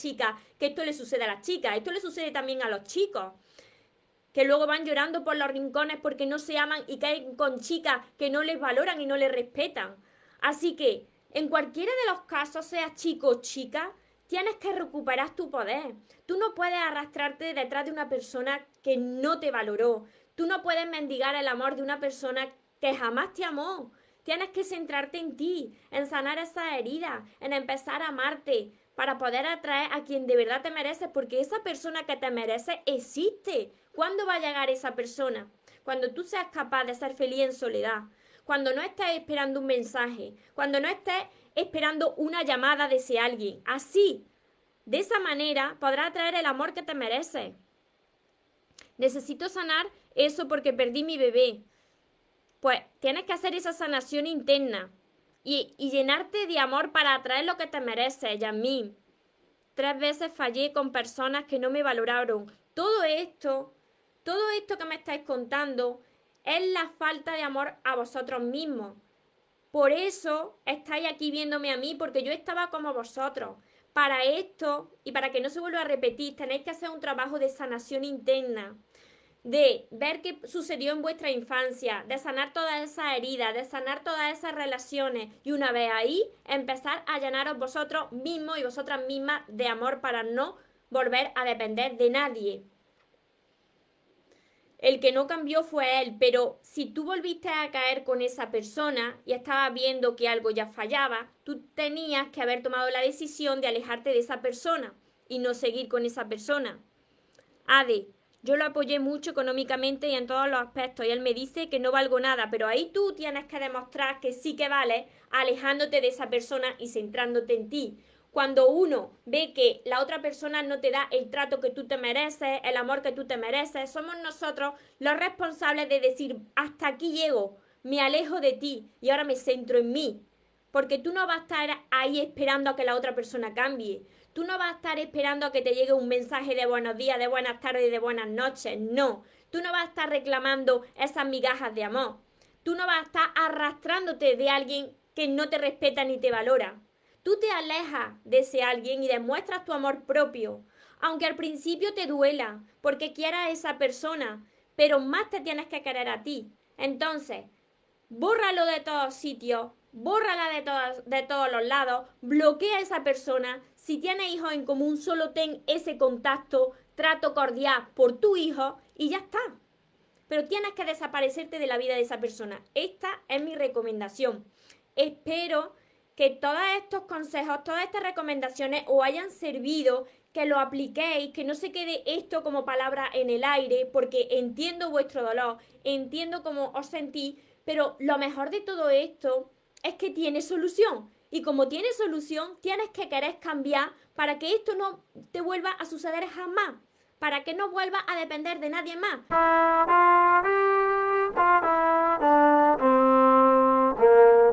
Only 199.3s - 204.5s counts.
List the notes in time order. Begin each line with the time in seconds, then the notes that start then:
199.30 E4
199.87 F4
200.43 G4
201.37 F4
201.62 E4
202.20 D4
202.78 C4
203.98 A#3